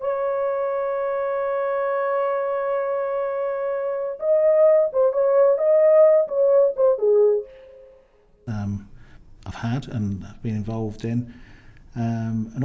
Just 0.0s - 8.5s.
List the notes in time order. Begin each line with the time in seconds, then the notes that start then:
0.00 C#5
4.19 D#5
4.92 C5
5.12 C#5
5.58 D#5
6.27 C#5
6.76 C5
6.98 G#4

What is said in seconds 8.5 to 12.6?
um, I've had and have been involved in, um, and